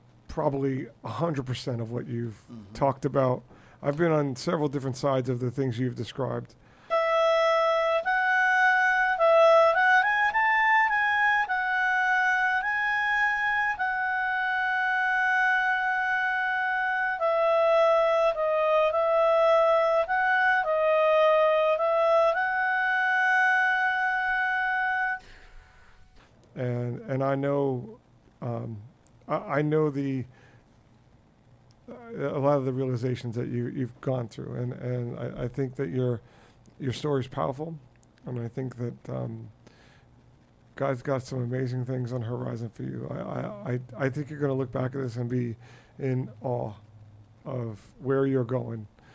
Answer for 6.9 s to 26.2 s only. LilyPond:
\new Staff \with { instrumentName = "clarinet" } { \time 4/4 \tempo 4 = 105 e''2 fis''2 | e''4 fis''8 gis''8 a''4 gis''4 | fis''2 gis''2 | fis''1~ |
fis''2 e''2 | dis''4 e''2 fis''4 | dis''2 e''4 fis''4~ | fis''1 | }